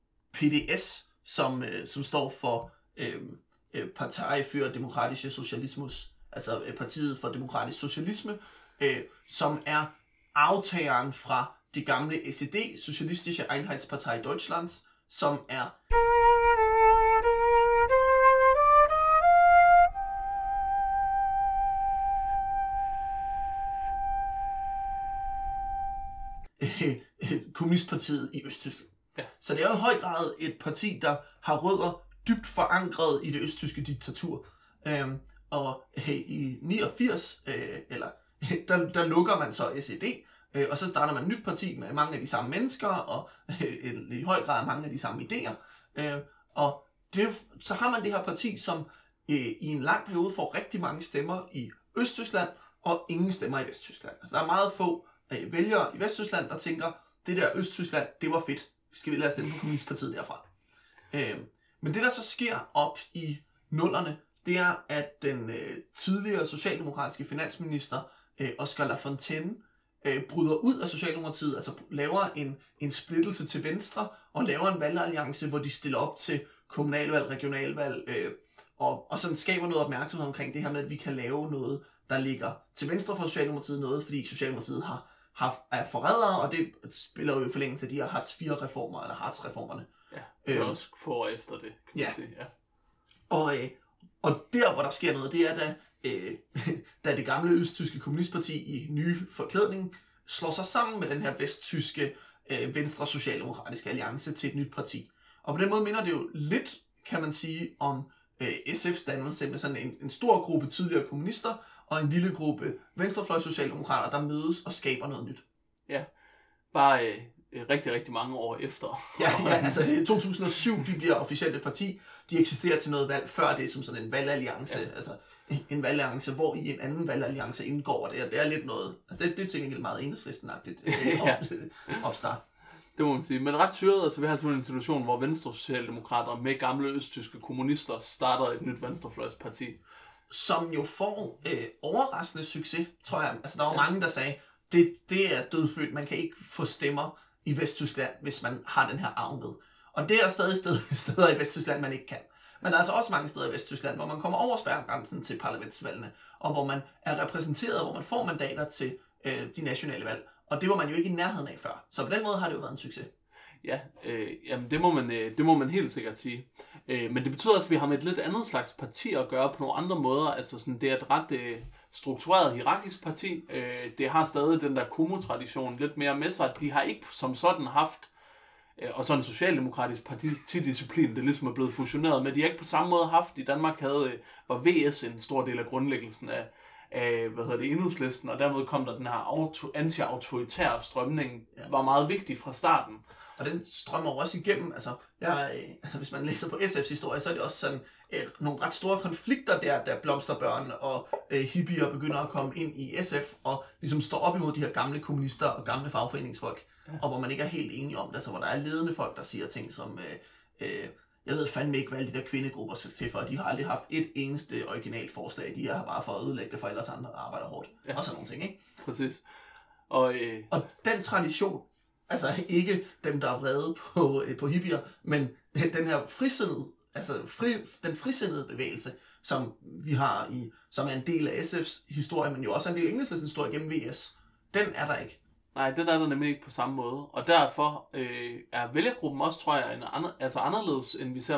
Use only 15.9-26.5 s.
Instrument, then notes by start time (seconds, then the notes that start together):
flute
15.91 A#4
16.56 A4
17.22 A#4
17.88 C5
18.55 D5
18.88 D#5
19.21 F5
19.86 G5